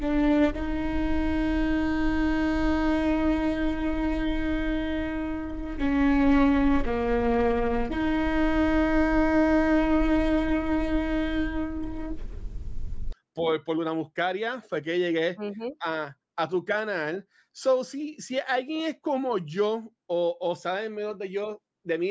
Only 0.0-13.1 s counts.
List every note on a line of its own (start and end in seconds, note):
0.00 0.53 D4
0.53 5.78 D#4
5.78 6.83 C#4
6.85 7.90 A#3
7.90 12.11 D#4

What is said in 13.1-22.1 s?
por, por una muscaria fue que llegué a, a tu canal. So, si, si alguien es como yo o, o sabe menos de yo, de mí,